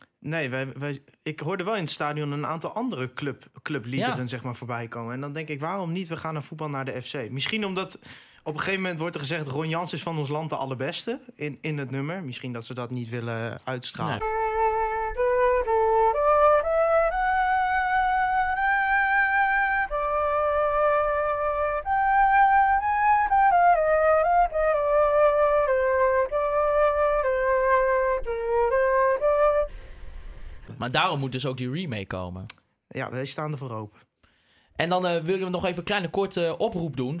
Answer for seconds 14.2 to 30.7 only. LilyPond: \new Staff \with { instrumentName = "flute" } { \time 4/4 \tempo 4 = 124 a'2 b'4 a'4 | d''4 e''4 fis''2~ | fis''4 g''2~ g''8. d''16~ | d''2.~ d''8. g''16~ |
g''4.~ g''16 gis''4 g''8 f''8 dis''16~ | dis''8. f''8 dis''8 d''2 c''16~ | c''4 d''2 c''4~ | c''4 ais'4 c''4 d''4 | }